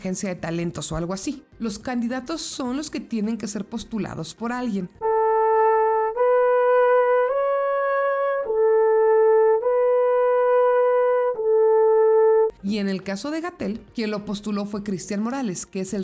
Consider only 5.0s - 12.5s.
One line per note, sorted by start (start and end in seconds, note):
5.01 6.15 A4
6.15 7.28 B4
7.28 8.44 C#5
8.46 9.61 A4
9.62 11.35 B4
11.35 12.50 A4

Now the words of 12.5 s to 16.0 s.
Y en el caso de Gatel, quien lo postuló fue Cristian Morales, que es el